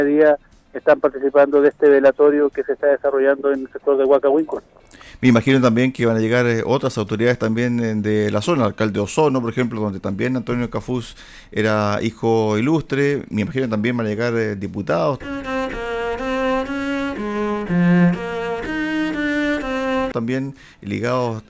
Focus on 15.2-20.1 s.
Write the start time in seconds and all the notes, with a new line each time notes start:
15.23 C#4
15.44 C4
15.73 A#3
16.18 C4
16.66 C#4
17.16 G#3
17.68 F3
18.14 A#3
18.65 D#4
19.14 D4
19.61 C4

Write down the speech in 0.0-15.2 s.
a día están participando de este velatorio que se está desarrollando en el sector de Huacahuinco. Me imagino también que van a llegar eh, otras autoridades también eh, de la zona, el alcalde Ozono, por ejemplo, donde también Antonio Cafuz era hijo ilustre. Me imagino también van a llegar eh, diputados